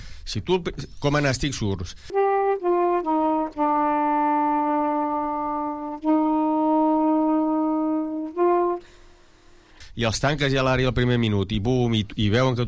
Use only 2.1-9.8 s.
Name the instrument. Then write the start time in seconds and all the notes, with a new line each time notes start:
saxophone
2.10 G4
2.59 F4
3.02 D#4
3.53 D4
5.99 D#4
8.32 F4